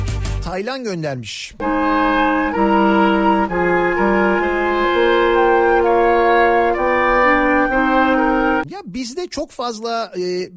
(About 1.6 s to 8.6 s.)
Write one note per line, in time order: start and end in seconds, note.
1.60 2.54 G#3
1.60 2.53 D#4
1.60 2.52 C5
1.60 2.53 G#5
2.52 3.48 G3
2.52 3.47 E4
2.52 3.46 A#4
2.52 3.47 A#5
3.48 3.95 F3
3.48 7.23 F4
3.48 3.96 G#4
3.48 5.35 G#5
3.96 4.39 G3
3.96 4.41 A#4
4.39 4.86 G#3
4.39 5.82 C5
4.93 6.76 A#3
5.35 5.82 G5
5.82 6.73 C#5
5.82 6.76 F5
6.73 7.68 B3
6.73 7.67 D5
6.73 8.64 G5
7.23 7.70 D4
7.68 8.61 C4
7.68 8.64 D#4
7.68 8.16 C5
8.16 8.63 A#4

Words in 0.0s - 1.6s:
Taylan göndermiş.